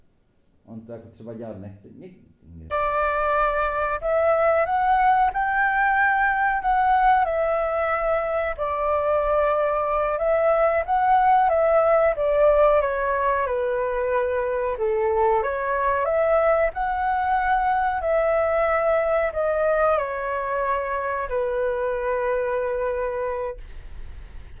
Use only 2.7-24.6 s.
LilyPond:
\new Staff \with { instrumentName = "flute" } { \time 4/4 \tempo 4 = 92 d''2 e''4 fis''4 | g''2 fis''4 e''4~ | e''4 d''2~ d''8 e''8~ | e''8 fis''4 e''4 d''4 cis''8~ |
cis''8 b'2 a'4 cis''8~ | cis''8 e''4 fis''2 e''8~ | e''4. dis''4 cis''4.~ | cis''8 b'2.~ b'8 | }